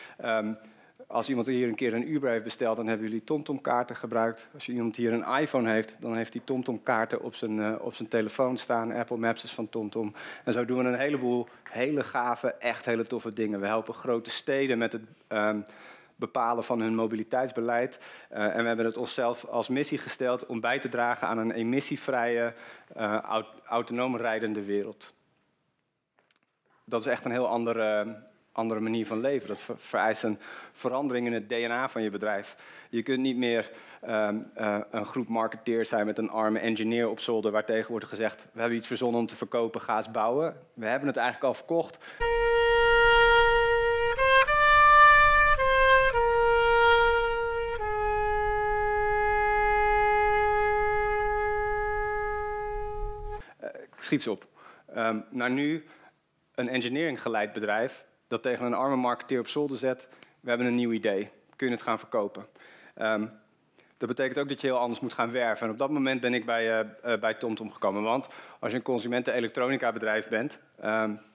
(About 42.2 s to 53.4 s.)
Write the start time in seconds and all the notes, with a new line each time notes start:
42.20 A#4
44.17 C5
44.46 D5
45.57 C5
46.13 A#4
47.78 G#4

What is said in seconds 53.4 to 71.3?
uh, schiet op. Naar nu een engineering geleid bedrijf dat tegen een arme marketeer op zolder zet... we hebben een nieuw idee, kun je het gaan verkopen. Um, dat betekent ook dat je heel anders moet gaan werven. En op dat moment ben ik bij, uh, bij TomTom gekomen. Want als je een consumenten-elektronica bedrijf bent, um,